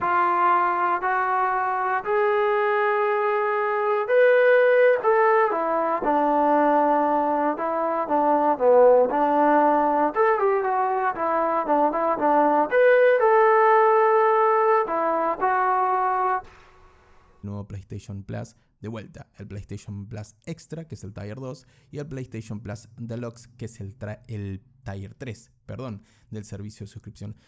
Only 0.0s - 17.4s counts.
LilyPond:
\new Staff \with { instrumentName = "trombone" } { \time 4/4 \tempo 4 = 117 f'2 fis'2 | gis'1 | b'4.~ b'16 a'4 e'4 d'16~ | d'2~ d'8. e'4 d'16~ |
d'8. b4 d'2 a'16~ | a'16 g'8 fis'4 e'4 d'8 e'8 d'16~ | d'8. b'4 a'2~ a'16~ | a'4 e'4 fis'2 | }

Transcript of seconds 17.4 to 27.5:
nuevo PlayStation Plus de vuelta, el PlayStation Plus Extra, que es el Tier 2, y el PlayStation Plus Deluxe, que es el, el Tier 3, perdón, del servicio de suscripción.